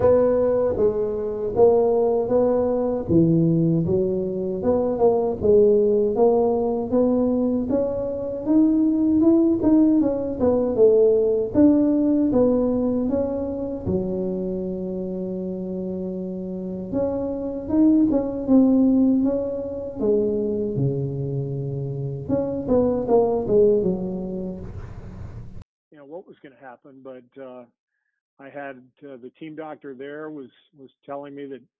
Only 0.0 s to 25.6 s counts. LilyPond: \new Staff \with { instrumentName = "tuba" } { \time 4/4 \tempo 4 = 78 b4 gis4 ais4 b4 | e4 fis4 b8 ais8 gis4 | ais4 b4 cis'4 dis'4 | e'8 dis'8 cis'8 b8 a4 d'4 |
b4 cis'4 fis2~ | fis2 cis'4 dis'8 cis'8 | c'4 cis'4 gis4 cis4~ | cis4 cis'8 b8 ais8 gis8 fis4 | }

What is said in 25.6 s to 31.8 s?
you know what was going to happen, but uh, I had uh, the team doctor there was was telling me that